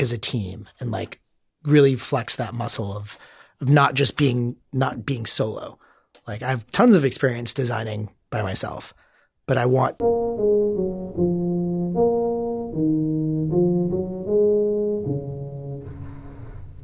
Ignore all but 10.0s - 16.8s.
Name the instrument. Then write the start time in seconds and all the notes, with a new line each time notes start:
tuba
10.00 A#3
10.37 G#3
10.75 F#3
11.17 F3
11.94 A#3
12.72 D#3
13.51 F3
13.90 F#3
14.26 G#3
15.05 C#3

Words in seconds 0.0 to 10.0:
as a team and like really flex that muscle of, of not just being, not being solo. Like I have tons of experience designing by myself, but I want